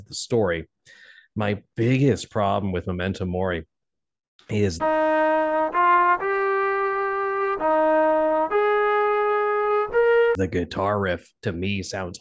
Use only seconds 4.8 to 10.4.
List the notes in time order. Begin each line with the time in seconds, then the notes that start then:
4.80 D#4
5.73 F4
6.20 G4
7.59 D#4
8.50 G#4
9.93 A#4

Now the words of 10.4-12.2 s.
the guitar riff to me sounds